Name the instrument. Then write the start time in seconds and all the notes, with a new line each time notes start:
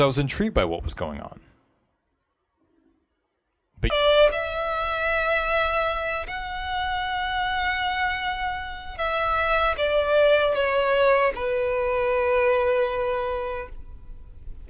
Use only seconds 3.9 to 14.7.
violin
3.90 D5
4.31 E5
6.27 F#5
8.97 E5
9.77 D5
10.54 C#5
11.35 B4